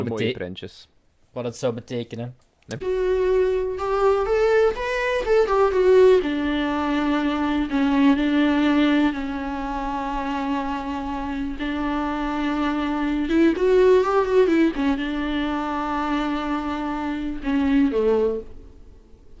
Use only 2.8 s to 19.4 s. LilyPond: \new Staff \with { instrumentName = "viola" } { \time 4/4 \tempo 4 = 123 fis'2 g'4 a'4 | b'4 a'8 g'8 fis'4 d'4~ | d'2 cis'4 d'4~ | d'4 cis'2.~ |
cis'2 d'2~ | d'4. e'8 fis'4 g'8 fis'8 | e'8 cis'8 d'2.~ | d'2 cis'4 a4 | }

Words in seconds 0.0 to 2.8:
de mooie bete- prentjes. Wat het zou betekenen. En